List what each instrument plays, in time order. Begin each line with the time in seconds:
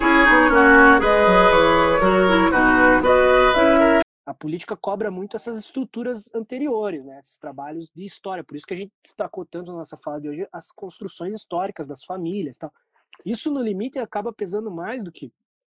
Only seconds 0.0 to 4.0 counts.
0.00 bassoon C#4, clarinet E4, oboe G#4, flute C#5
0.25 bassoon B3, clarinet D#4
0.49 bassoon A#3, clarinet C#4, oboe F#4
0.98 bassoon G#3, clarinet G#4, oboe B4, flute D#5
1.26 bassoon F#3
1.50 bassoon E3, flute C#5
2.00 bassoon F#3, clarinet F#4, oboe A#4
2.28 clarinet E4
2.51 bassoon B2, clarinet D#4, oboe F#4, flute B4
3.01 bassoon B3, clarinet F#4, oboe B4, flute D#5
3.53 bassoon C#4, clarinet E4, flute E5
3.79 oboe A#4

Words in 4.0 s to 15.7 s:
a política cobra muito essas estruturas anteriores, né? Esses trabalhos de história. Por isso que a gente destacou tanto na nossa fala de hoje as construções históricas das famílias, tal. Isso no limite acaba pesando mais do que